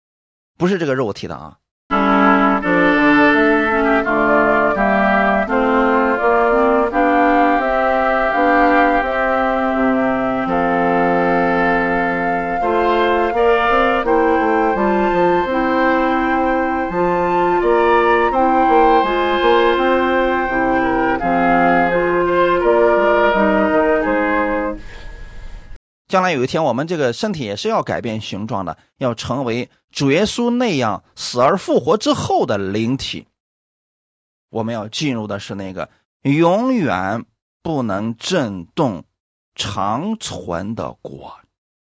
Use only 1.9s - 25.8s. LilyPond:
<<
  \new Staff \with { instrumentName = "flute" } { \time 4/4 \tempo 4 = 84 a'4 d''4 e''4 d''4 | e''4 c''4 d''4 f''4 | e''4 f''4 e''2 | f''1~ |
f''4 g''4 a''4 g''4~ | g''4 a''4 ais''4 g''4 | gis''4 g''2 f''4 | c''4 d''4 dis''4 c''4 | }
  \new Staff \with { instrumentName = "oboe" } { \time 4/4 e'4 a'4.~ a'16 g'16 f'4 | g'4 f'2 g'4~ | g'1 | a'2. c''4 |
d''4 c''2.~ | c''2 d''4 c''4~ | c''2~ c''8 ais'8 gis'4~ | gis'8 c''8 ais'2 gis'4 | }
  \new Staff \with { instrumentName = "clarinet" } { \time 4/4 cis'4 d'4. cis'8 a4 | ais4 c'4 ais8 c'8 d'4 | c'4 d'4 c'2~ | c'2. f'4 |
ais'4 e'4 f'4 e'4~ | e'4 f'2 e'4 | f'2 e'4 c'4 | f'2 dis'2 | }
  \new Staff \with { instrumentName = "bassoon" } { \time 4/4 g4 f8 d8 a4 d4 | g4 a4 ais4 b4 | c'4 b4 c'4 c4 | f2. a4 |
ais8 c'8 ais8 a8 g8 f8 c'4~ | c'4 f4 ais4 c'8 ais8 | gis8 ais8 c'4 c4 f4~ | f4 ais8 gis8 g8 dis8 gis4 | }
>>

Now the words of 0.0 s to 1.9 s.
不是这个肉体的啊。